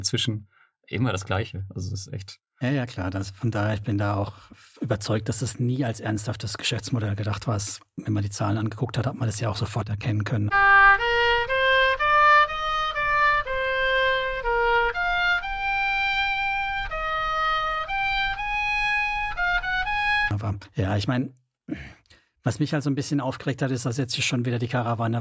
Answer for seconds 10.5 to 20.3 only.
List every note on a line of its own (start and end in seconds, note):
10.50 10.98 G4
10.98 11.47 A#4
11.47 11.97 C5
11.99 12.47 D5
12.47 12.94 D#5
12.94 13.43 D5
13.45 14.43 C5
14.43 14.92 A#4
14.94 15.42 F5
15.42 16.89 G5
16.90 17.87 D#5
17.87 18.36 G5
18.37 19.35 G#5
19.36 19.61 F5
19.62 19.85 F#5
19.85 20.31 G#5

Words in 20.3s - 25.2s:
Aber ja, ich meine, was mich halt so ein bisschen aufgeregt hat, ist, dass jetzt schon wieder die Karawane